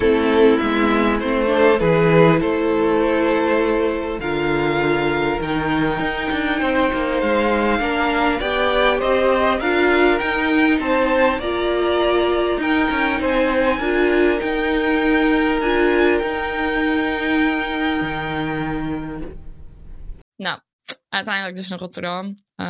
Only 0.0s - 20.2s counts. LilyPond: <<
  \new Staff \with { instrumentName = "violin" } { \time 4/4 \tempo 4 = 100 a'4 e''4 c''4 b'4 | c''2. f''4~ | f''4 g''2. | f''2 g''4 dis''4 |
f''4 g''4 a''4 ais''4~ | ais''4 g''4 gis''2 | g''2 gis''4 g''4~ | g''1 | }
  \new Staff \with { instrumentName = "violin" } { \time 4/4 e'2~ e'8 a'8 gis'4 | a'2. ais'4~ | ais'2. c''4~ | c''4 ais'4 d''4 c''4 |
ais'2 c''4 d''4~ | d''4 ais'4 c''4 ais'4~ | ais'1~ | ais'1 | }
  \new Staff \with { instrumentName = "viola" } { \time 4/4 c'4 b4 c'8 d'8 e'4~ | e'2. f'4~ | f'4 dis'2.~ | dis'4 d'4 g'2 |
f'4 dis'2 f'4~ | f'4 dis'2 f'4 | dis'2 f'4 dis'4~ | dis'1 | }
  \new Staff \with { instrumentName = "cello" } { \time 4/4 a4 gis4 a4 e4 | a2. d4~ | d4 dis4 dis'8 d'8 c'8 ais8 | gis4 ais4 b4 c'4 |
d'4 dis'4 c'4 ais4~ | ais4 dis'8 cis'8 c'4 d'4 | dis'2 d'4 dis'4~ | dis'2 dis2 | }
>>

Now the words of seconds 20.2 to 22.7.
Nou, uiteindelijk dus naar Rotterdam. Uh,